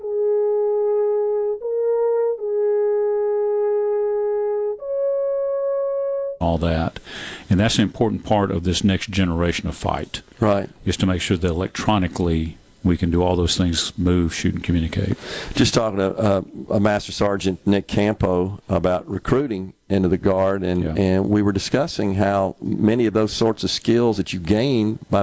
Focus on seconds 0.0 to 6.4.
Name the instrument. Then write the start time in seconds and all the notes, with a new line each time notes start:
horn
0.00 G#4
1.60 A#4
2.38 G#4
4.79 C#5